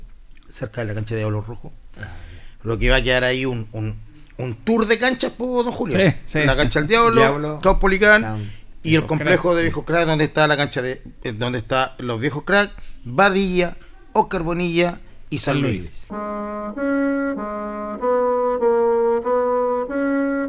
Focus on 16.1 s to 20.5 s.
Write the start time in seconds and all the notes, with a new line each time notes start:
16.10 G#3
16.75 C#4
17.36 G#3
17.99 B3
18.59 A#3
19.23 B3
19.88 C#4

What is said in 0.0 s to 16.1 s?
cerca de la cancha de Diablo Rojo. Lo que iba a quedar ahí un, un, un tour de canchas, ¿puedo, don Julio? Sí, sí. La cancha del Diablo, Diablo, Caupolicán y el complejo de viejos crack donde está la cancha de eh, donde está los viejos crack Badilla Oscar Bonilla y San San Luis Luis.